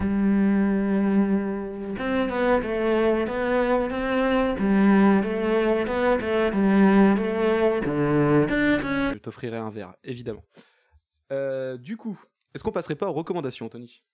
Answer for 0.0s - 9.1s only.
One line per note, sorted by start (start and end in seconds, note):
0.00 1.96 G3
1.98 2.29 C4
2.29 2.62 B3
2.62 3.27 A3
3.27 3.90 B3
3.90 4.55 C4
4.58 5.23 G3
5.23 5.86 A3
5.86 6.19 B3
6.20 6.52 A3
6.52 7.16 G3
7.16 7.81 A3
7.84 8.48 D3
8.48 8.81 D4
8.82 9.14 C#4